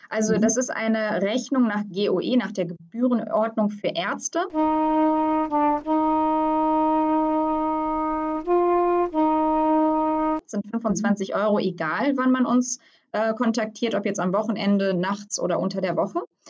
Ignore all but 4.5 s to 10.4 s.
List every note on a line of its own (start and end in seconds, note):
4.50 5.48 D#4
5.48 5.80 D4
5.82 8.42 D#4
8.42 9.08 F4
9.09 10.39 D#4